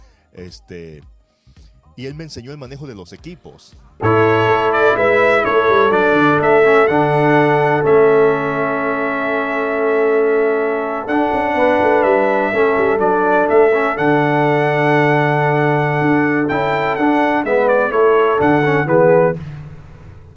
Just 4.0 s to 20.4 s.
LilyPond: <<
  \new Staff \with { instrumentName = "trumpet" } { \time 4/4 \tempo 4 = 125 cis''4. d''8 e''4 cis''4 | d''4 e''4 fis''2 | e''1~ | e''2~ e''8. fis''4~ fis''16~ |
fis''8. e''2 d''4 e''16~ | e''8. fis''2.~ fis''16~ | fis''2 g''4 fis''4 | e''8 d''8 cis''4 fis''4 b'4 | }
  \new Staff \with { instrumentName = "horn" } { \time 4/4 a'2 b'4 a'4~ | a'1~ | a'1~ | a'2.~ a'8. b'16~ |
b'4.~ b'16 a'2~ a'16~ | a'1~ | a'1 | b'4 a'2 gis'4 | }
  \new Staff \with { instrumentName = "trombone" } { \time 4/4 e'1 | d'4. cis'8 d'2 | cis'1~ | cis'2~ cis'8. d'4~ d'16~ |
d'4.~ d'16 cis'4 d'4~ d'16~ | d'16 cis'8 d'2.~ d'16~ | d'2 e'4 d'4 | b4 e'4 d'8 cis'8 b4 | }
  \new Staff \with { instrumentName = "tuba" } { \time 4/4 a,4 a4 gis4 a8 g8 | fis8 d8 a4 d2 | a1~ | a2~ a8. d'8 cis'8 b16~ |
b16 a8 g4 a8 g8 fis4 a16~ | a8. d2.~ d16~ | d4 d'4 cis'4 d'4 | gis4 a4 d4 e4 | }
>>